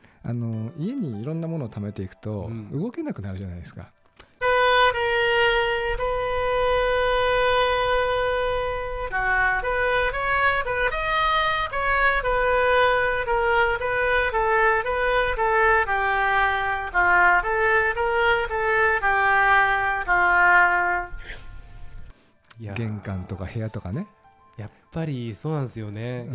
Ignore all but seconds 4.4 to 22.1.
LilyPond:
\new Staff \with { instrumentName = "oboe" } { \time 4/4 \tempo 4 = 115 b'4 ais'2 b'4~ | b'1~ | b'4 fis'4 b'4 cis''4 | b'8 dis''4. cis''4 b'4~ |
b'4 ais'4 b'4 a'4 | b'4 a'4 g'2 | f'4 a'4 ais'4 a'4 | g'2 f'2 | }